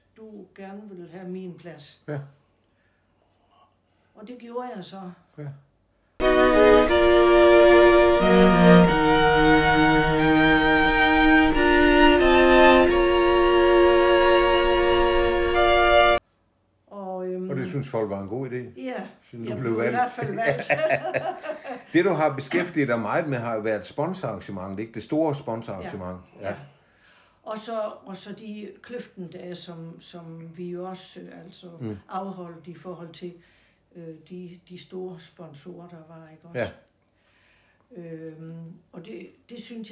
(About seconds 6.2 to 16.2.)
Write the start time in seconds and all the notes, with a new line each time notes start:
6.20 B3 D#4 F#4 D#5
6.53 G#4
6.86 A#3 F4 A#4 D5
8.20 F#3 A#3 D#5
8.52 F3
8.87 D#3 D#4 F#5
10.18 G5
10.85 D#4
11.55 D4 F4 A#5
12.18 C4 D#5 A5
12.87 A#3 C#5 A#5
15.53 D5 F5